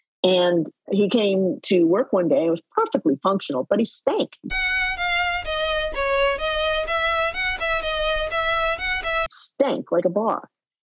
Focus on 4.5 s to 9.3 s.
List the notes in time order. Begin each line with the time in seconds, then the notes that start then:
4.50 F#5
4.96 F5
5.44 D#5
5.94 C#5
6.38 D#5
6.87 E5
7.33 F#5
7.60 E5
7.82 D#5
8.31 E5
8.78 F#5
9.03 E5